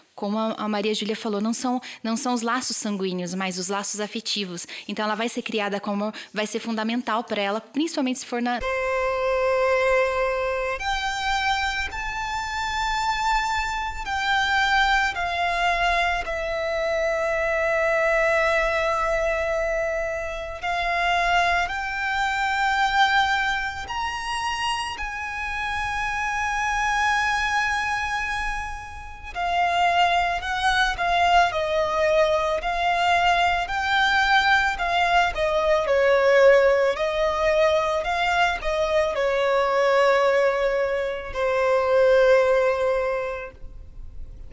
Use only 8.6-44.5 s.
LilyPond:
\new Staff \with { instrumentName = "violin" } { \time 4/4 \tempo 4 = 55 c''2 g''4 a''4~ | a''4 g''4 f''4 e''4~ | e''2. f''4 | g''2 ais''4 gis''4~ |
gis''2. f''4 | fis''8 f''8 dis''4 f''4 g''4 | f''8 dis''8 cis''4 dis''4 f''8 dis''8 | cis''2 c''2 | }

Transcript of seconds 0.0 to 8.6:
Como a Maria Júlia falou, não são, não são os laços sanguíneos, mas os laços afetivos. Então, ela vai ser criada como vai ser fundamental para ela, principalmente se for na,